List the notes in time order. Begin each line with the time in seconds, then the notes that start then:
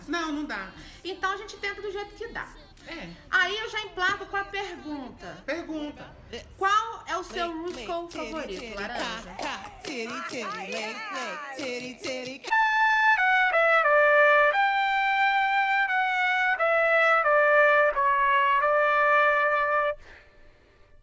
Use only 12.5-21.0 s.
12.50 A5
13.17 F#5
13.52 E5
13.84 D5
14.52 G5
15.88 F#5
16.58 E5
17.24 D5
17.95 C#5
18.61 D5